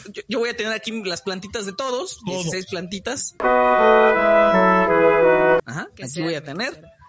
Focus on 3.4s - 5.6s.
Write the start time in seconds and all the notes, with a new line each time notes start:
3.40 B3 F#4 B4 D#5
3.77 A3
4.13 G#3 E4 E5
4.51 F#3 A4
4.87 E3 G#4 B4
5.22 D#4 F#4